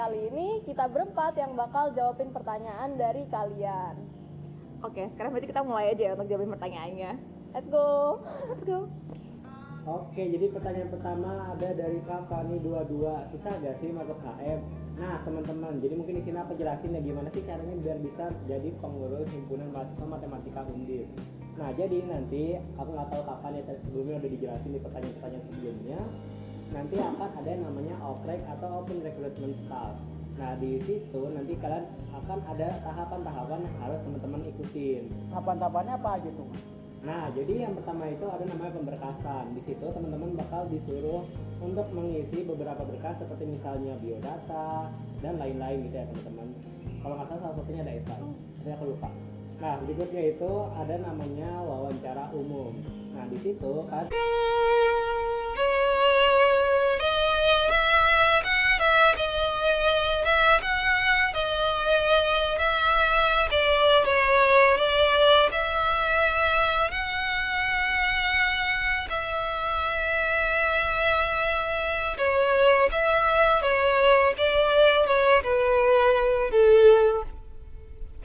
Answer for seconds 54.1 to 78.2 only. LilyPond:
\new Staff \with { instrumentName = "violin" } { \time 4/4 \tempo 4 = 83 ais'2 cis''2 | dis''4 e''4 fis''8 e''8 dis''4~ | dis''8 e''8 fis''4 dis''4.~ dis''16 e''16~ | e''4 d''8. cis''4 d''4 e''16~ |
e''4.~ e''16 fis''2~ fis''16~ | fis''8. e''2.~ e''16~ | e''4 cis''4 e''4 cis''4 | d''4 cis''8 b'4. a'4 | }